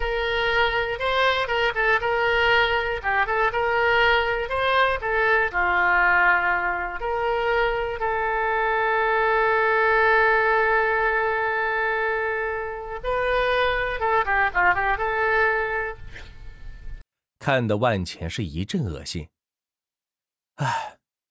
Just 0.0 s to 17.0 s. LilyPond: \new Staff \with { instrumentName = "oboe" } { \time 4/4 \tempo 4 = 120 ais'2 c''4 ais'8 a'8 | ais'2 g'8 a'8 ais'4~ | ais'4 c''4 a'4 f'4~ | f'2 ais'2 |
a'1~ | a'1~ | a'2 b'2 | a'8 g'8 f'8 g'8 a'2 | }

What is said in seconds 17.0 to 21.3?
看得万钱是一阵恶心。唉，